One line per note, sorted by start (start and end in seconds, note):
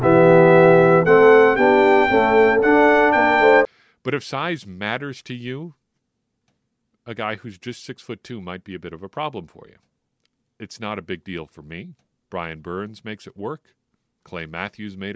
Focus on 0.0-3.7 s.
0.00 1.05 E3
0.00 1.06 B3
0.00 1.04 G4
0.00 1.05 E5
1.04 1.57 A3
1.04 1.57 C4
1.04 1.55 A4
1.04 1.55 F#5
1.55 2.09 B3
1.55 2.10 D4
1.55 2.07 G4
1.55 2.60 G5
2.10 2.62 A3
2.10 2.63 C#4
2.10 3.14 A4
2.61 3.65 D4
2.61 3.15 D4
2.61 3.12 F#5
3.12 3.39 A#3
3.12 3.40 A#4
3.12 3.64 G5
3.39 3.65 A3
3.39 3.65 C5